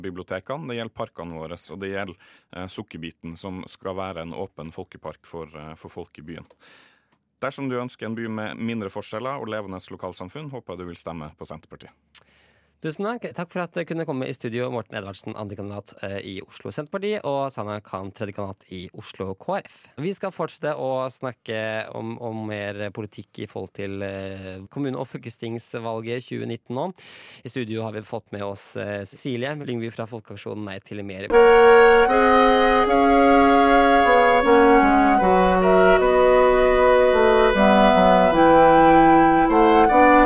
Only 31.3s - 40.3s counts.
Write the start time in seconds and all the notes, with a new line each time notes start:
31.30 A#3 A#4 C#5 F#5
32.06 C4 G#4 D#5
32.86 C#4 C#5 F5
34.04 B3
34.42 A#3 C#4 F#5
34.81 G#3
35.17 F#3 F#4 B4
35.61 A#4 E5
35.97 B3 B4 D#5
37.12 A3
37.54 G3 B3 E5
37.94 F#3
38.30 E3 E4 G5
39.48 A3 C5 F#5
39.88 B3 D4 D5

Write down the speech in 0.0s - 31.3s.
bibliotekene, det gjelder parkene våre, og det gjelder uh, Sukkerbiten, som skal være en åpen folkepark for, for folk i byen. Dersom du ønsker en by med mindre forskjeller og levende lokalsamfunn, håper jeg du vil stemme på Senterpartiet. Tusen takk. Takk for at du kunne komme i studio, Morten Edvardsen, andrekandidat eh, i Oslo Senterparti, og Sana Khan, tredjekandidat i Oslo KrF. Vi skal fortsette å snakke om, om mer politikk i forhold til eh, kommune- og fylkestingsvalget 2019 nå. I studio har vi fått med oss Silje Cecilie Lyngby fra Folkeaksjonen Nei til mer